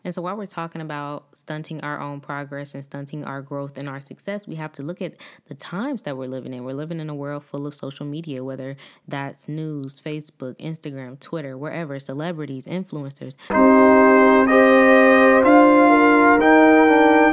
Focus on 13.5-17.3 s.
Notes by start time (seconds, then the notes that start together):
13.50 C4 D#4 G4 C5
14.46 G4 C5 D#5
15.43 D4 F4 F5
15.89 A#4
16.38 D#4 G5
16.87 D4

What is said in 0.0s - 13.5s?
And so while we're talking about stunting our own progress and stunting our growth and our success, we have to look at the times that we're living in. We're living in a world full of social media, whether that's news, Facebook, Instagram, Twitter, wherever, celebrities, influencers.